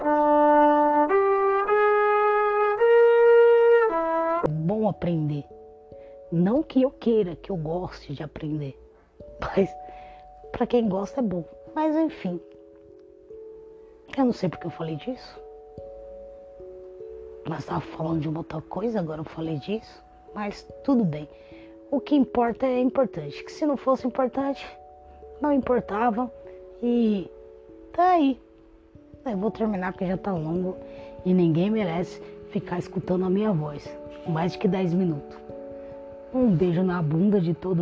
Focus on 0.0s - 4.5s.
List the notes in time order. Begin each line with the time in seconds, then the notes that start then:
0.00 D4
1.09 G4
1.67 G#4
2.78 A#4
3.88 E4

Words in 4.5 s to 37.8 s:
bom aprender. Não que eu queira, que eu goste de aprender. Mas para quem gosta é bom. Mas enfim. Eu não sei porque eu falei disso. Nós estava falando de uma outra coisa, agora eu falei disso mas tudo bem. O que importa é importante. Que se não fosse importante, não importava. E tá aí. Eu vou terminar porque já tá longo e ninguém merece ficar escutando a minha voz. Mais de que 10 minutos. Um beijo na bunda de todo